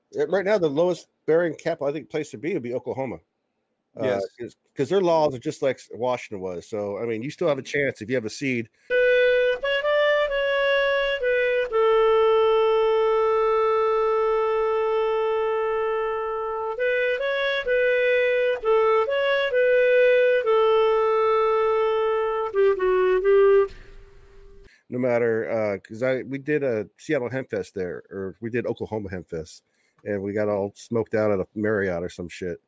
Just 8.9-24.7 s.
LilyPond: \new Staff \with { instrumentName = "clarinet" } { \time 4/4 \tempo 4 = 130 b'4. cis''8 d''4 cis''4~ | cis''4 b'4 a'2~ | a'1~ | a'1~ |
a'4 b'4 cis''4 b'4~ | b'4 a'4 cis''4 b'4~ | b'4 a'2.~ | a'4. g'8 fis'4 g'4 | }